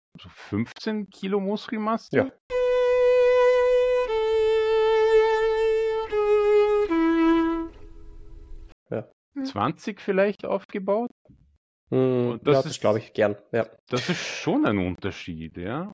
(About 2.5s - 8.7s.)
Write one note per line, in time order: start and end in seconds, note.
2.50 4.07 B4
4.07 6.07 A4
6.10 6.89 G#4
6.89 7.69 E4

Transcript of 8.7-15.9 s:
ja. 20 vielleicht aufgebaut. Mm, das, ja, das glaube ich gern. Ja. Das ist schon ein Unterschied, ja.